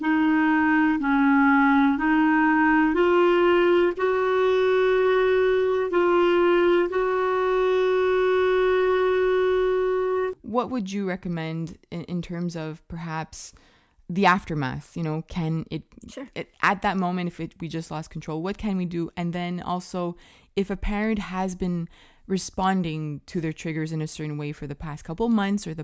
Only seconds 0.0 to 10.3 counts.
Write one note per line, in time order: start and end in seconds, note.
0.00 0.98 D#4
0.99 1.97 C#4
1.98 2.94 D#4
2.94 3.92 F4
3.97 5.90 F#4
5.90 6.89 F4
6.89 10.33 F#4